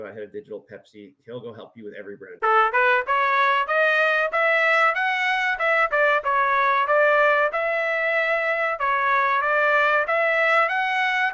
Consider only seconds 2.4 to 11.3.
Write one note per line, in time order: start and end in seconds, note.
2.42 2.72 A4
2.72 3.04 B4
3.06 3.67 C#5
3.67 4.31 D#5
4.32 4.94 E5
4.94 5.58 F#5
5.58 5.90 E5
5.91 6.23 D5
6.24 6.87 C#5
6.87 7.51 D5
7.52 8.79 E5
8.79 9.41 C#5
9.41 10.05 D5
10.07 10.68 E5
10.68 11.32 F#5